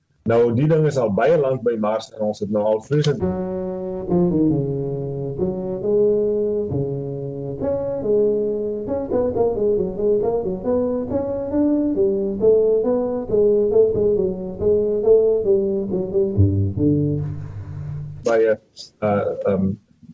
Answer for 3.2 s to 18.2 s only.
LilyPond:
\new Staff \with { instrumentName = "tuba" } { \time 4/4 \tempo 4 = 137 fis2 f8 dis8 cis4~ | cis4 fis4 gis2 | cis2 cis'4 gis4~ | gis4 cis'8 b8 ais8 gis8 fis8 gis8 |
ais8 fis8 b4 cis'4 d'4 | g4 a4 b4 gis4 | a8 gis8 fis4 gis4 a4 | g4 fis8 g8 g,4 d4 | }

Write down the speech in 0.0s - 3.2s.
Nou die ding is al baie lank by Mars en ons het nou al vreeslik